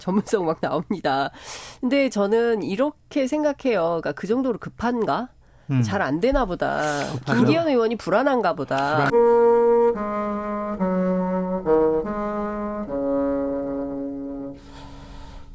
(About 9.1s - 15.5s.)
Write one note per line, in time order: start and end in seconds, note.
9.10 9.93 A#3
9.94 10.77 G#3
10.78 11.62 F#3
11.64 12.03 D#3
12.03 12.86 G#3
12.86 14.53 C#3